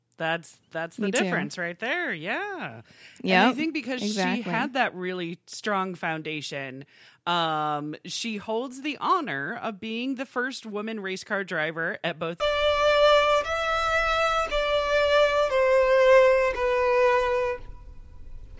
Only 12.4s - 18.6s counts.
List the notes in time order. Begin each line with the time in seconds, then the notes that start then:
12.40 D5
13.44 E5
14.50 D5
15.49 C5
16.55 B4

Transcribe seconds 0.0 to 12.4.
That's that's the Me too. difference right there. Yeah. Yeah. I think because exactly. she had that really strong foundation, um, she holds the honor of being the first woman race car driver at both